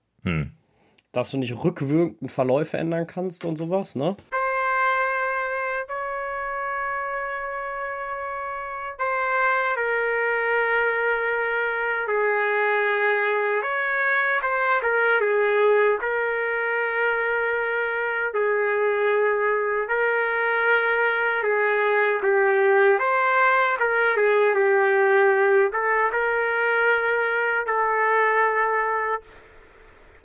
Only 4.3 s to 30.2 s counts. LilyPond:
\new Staff \with { instrumentName = "trumpet" } { \time 4/4 \tempo 4 = 77 c''2 cis''2~ | cis''2 c''4 ais'4~ | ais'2 gis'2 | cis''4 c''8 ais'8 gis'4 ais'4~ |
ais'2 gis'2 | ais'2 gis'4 g'4 | c''4 ais'8 gis'8 g'4. a'8 | ais'2 a'2 | }